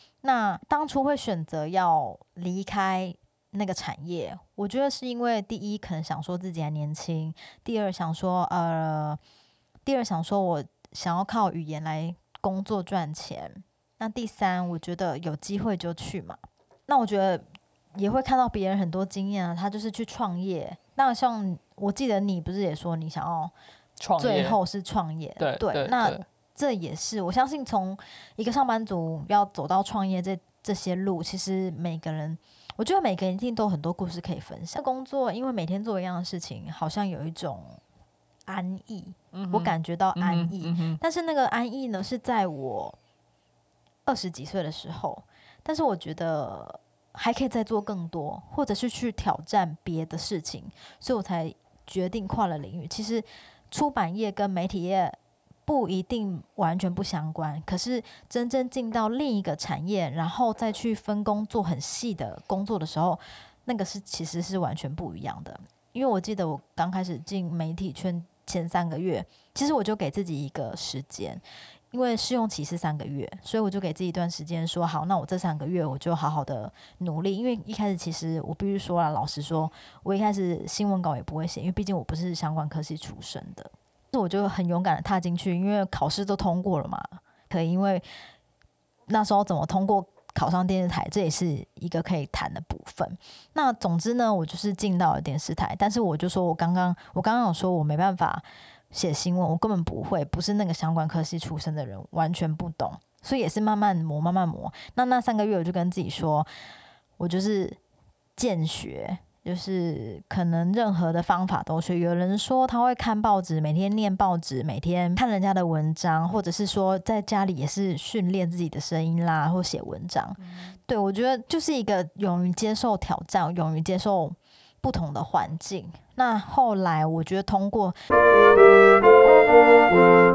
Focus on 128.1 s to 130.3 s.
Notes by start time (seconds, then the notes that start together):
128.10 A#3 F4 A#4 D5
128.32 G#3
128.55 G3 G4 E5
129.02 A3 F4 C5 F5
129.26 D#4
129.45 A#3 D4 A#4
129.89 F3 C4 A4